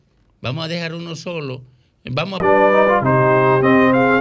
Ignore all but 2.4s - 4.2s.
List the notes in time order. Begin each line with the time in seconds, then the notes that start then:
2.40 G3 D4 B4 D5
2.71 D#4
2.88 F4
3.00 C3 D#4 G4 C5
3.61 C4 D#5
3.93 G#4 F5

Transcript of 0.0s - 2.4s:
Vamos a dejar uno solo. Vamos